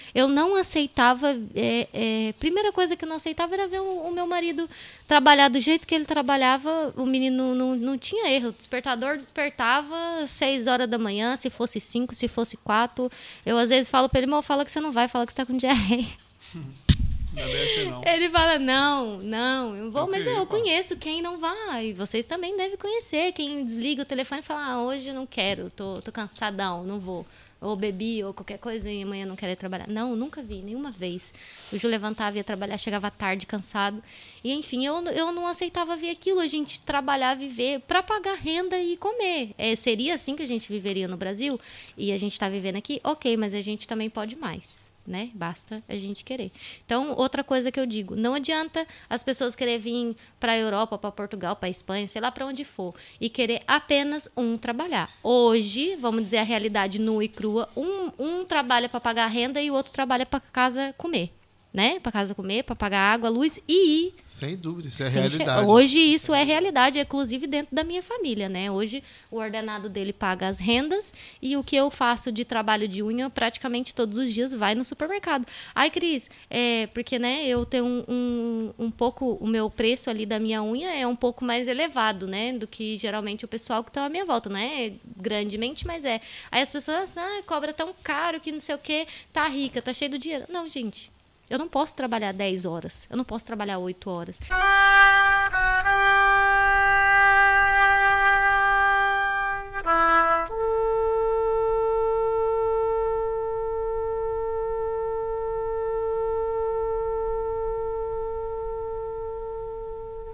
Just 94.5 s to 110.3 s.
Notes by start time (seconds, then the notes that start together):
94.50 G4
95.52 F#4
95.83 G4
99.83 E4
100.49 A4